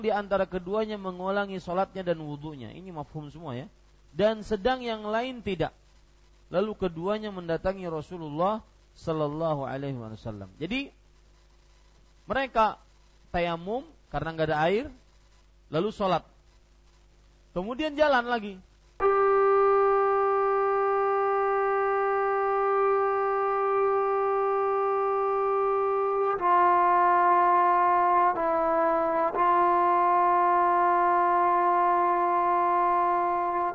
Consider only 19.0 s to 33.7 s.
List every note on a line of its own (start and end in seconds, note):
19.00 26.38 G4
26.38 28.35 F4
28.35 29.33 E4
29.34 33.75 F4